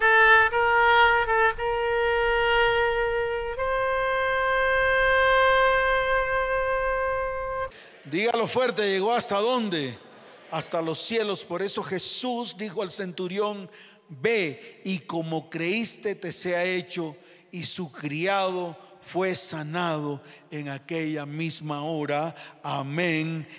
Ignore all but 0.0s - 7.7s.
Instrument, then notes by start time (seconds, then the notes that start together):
oboe
0.00 A4
0.51 A#4
1.26 A4
1.58 A#4
3.57 C5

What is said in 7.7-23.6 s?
dígalo fuerte, llegó hasta dónde, hasta los cielos. Por eso Jesús dijo al centurión, ve y como creíste te sea hecho. Y su criado fue sanado en aquella misma hora. Amén